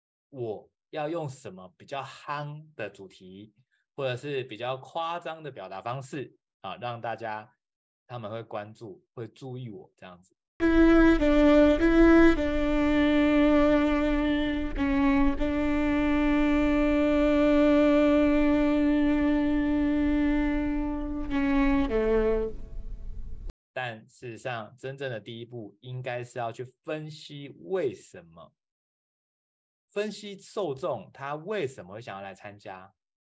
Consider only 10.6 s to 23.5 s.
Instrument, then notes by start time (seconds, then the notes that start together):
viola
10.60 E4
11.19 D4
11.80 E4
12.36 D4
14.76 C#4
15.38 D4
21.29 C#4
21.89 A3